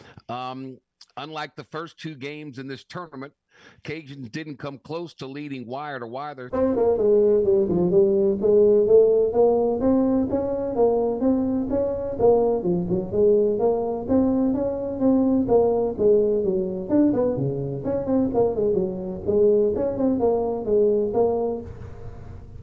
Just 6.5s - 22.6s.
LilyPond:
\new Staff \with { instrumentName = "tuba" } { \time 4/4 \tempo 4 = 127 c'8 ais8 gis4 g8 f8 g4 | gis4 a4 ais4 c'4 | cis'4 ais4 c'4 cis'4 | ais4 f8 fis8 gis4 ais4 |
c'4 cis'4 c'4 ais4 | gis4 fis4 d'8 b8 cis4 | cis'8 c'8 ais8 gis8 fis4 gis4 | cis'8 c'8 ais4 gis4 ais4 | }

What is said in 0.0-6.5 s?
Um, unlike the first two games in this tournament, Cajuns didn't come close to leading wire to wire.